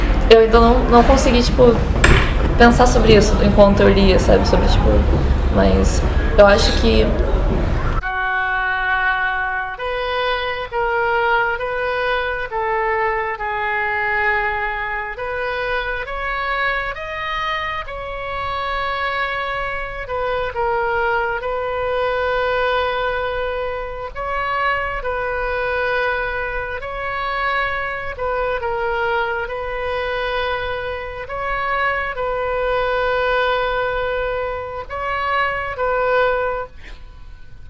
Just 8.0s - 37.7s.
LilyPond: \new Staff \with { instrumentName = "oboe" } { \time 4/4 \tempo 4 = 67 fis'2 b'4 ais'4 | b'4 a'4 gis'2 | b'4 cis''4 dis''4 cis''4~ | cis''4. b'8 ais'4 b'4~ |
b'2 cis''4 b'4~ | b'4 cis''4. b'8 ais'4 | b'2 cis''4 b'4~ | b'2 cis''4 b'4 | }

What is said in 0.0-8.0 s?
eu ainda não, não consegui, tipo, pensar sobre isso enquanto eu lia, sabe? Sobre, tipo. Mas eu acho que.